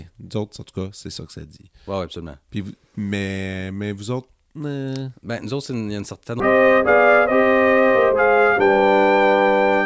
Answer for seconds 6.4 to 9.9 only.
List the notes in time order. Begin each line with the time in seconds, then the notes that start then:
6.40 C4 G4 C5 D#5
6.84 B3 G#4 D5 F5
7.26 C4 G4 C5 D#5
7.94 A#3
8.11 G#3 G#4
8.17 F5
8.57 G3 D4 B4 G5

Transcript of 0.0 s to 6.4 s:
Nous autres, en tout cas, c'est ça que ça dit. Ouais, absolument. Puis vous- mais, mais vous autres, euh, Ben, nous autres, il y a une certaine